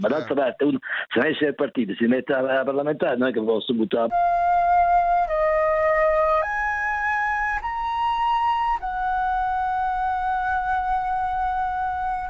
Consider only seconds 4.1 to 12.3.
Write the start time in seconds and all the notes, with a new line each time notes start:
4.10 F5
5.28 D#5
6.42 G#5
7.61 A#5
8.80 F#5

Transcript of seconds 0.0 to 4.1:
Ma d'altra Certo. parte uno se ne esce dal partito, si mette alla parlamentare, non è che posso buttare al